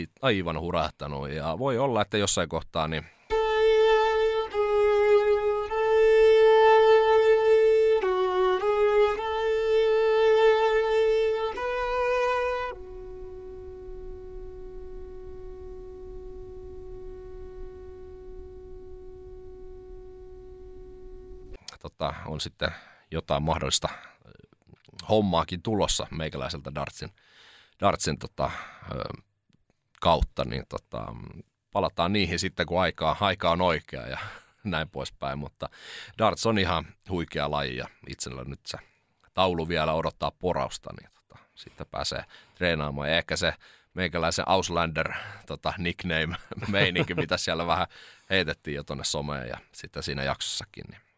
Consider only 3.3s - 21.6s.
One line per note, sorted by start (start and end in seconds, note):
3.30 4.47 A4
4.51 5.69 G#4
5.69 8.02 A4
8.02 8.60 F#4
8.60 9.18 G#4
9.18 11.53 A4
11.56 12.71 B4
12.71 21.54 F#4